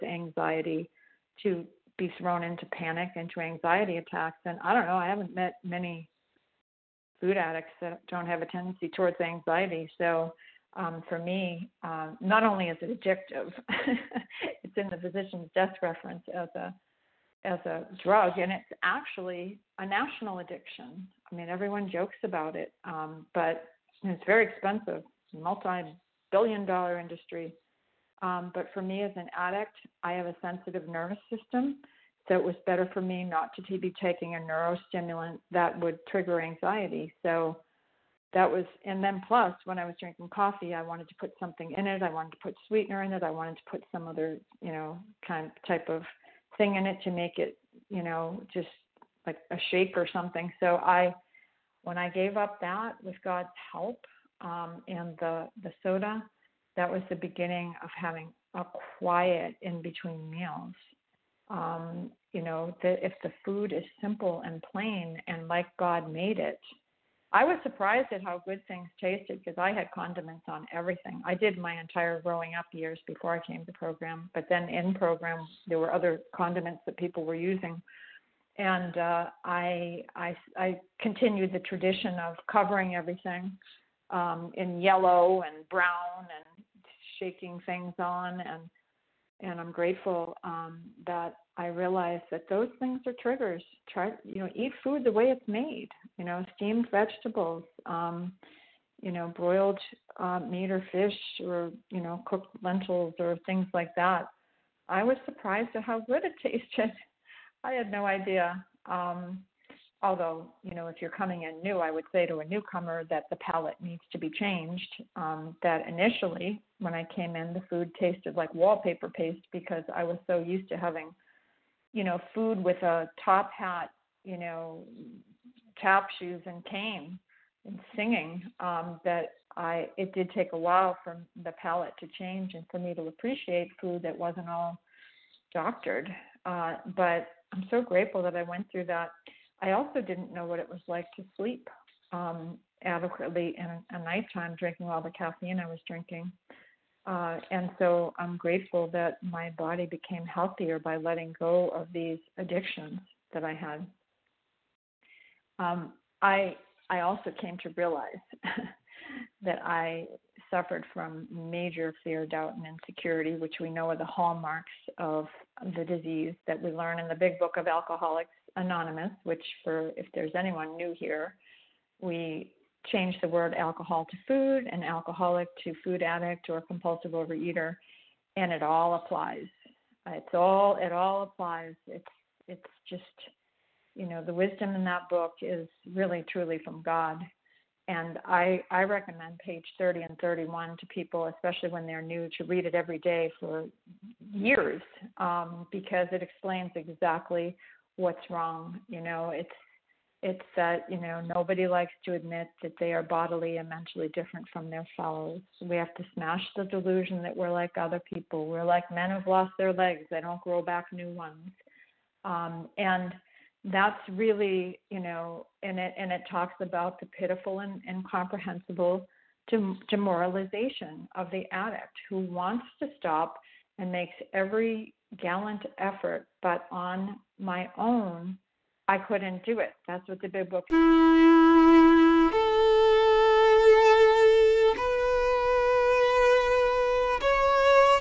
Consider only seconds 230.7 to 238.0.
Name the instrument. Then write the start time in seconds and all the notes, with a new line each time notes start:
violin
230.70 E4
232.31 A4
234.77 B4
237.20 C#5